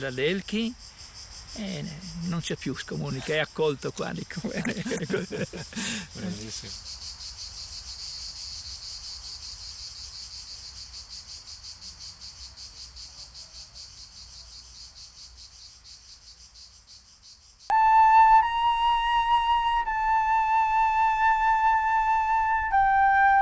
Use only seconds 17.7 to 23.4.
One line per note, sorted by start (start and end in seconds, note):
17.70 18.41 A5
18.41 19.84 A#5
19.85 22.71 A5
22.71 23.42 G5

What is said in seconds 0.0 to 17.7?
Adelchi e non c'è più scomunica, è accolto qua, dico. Bellissimo.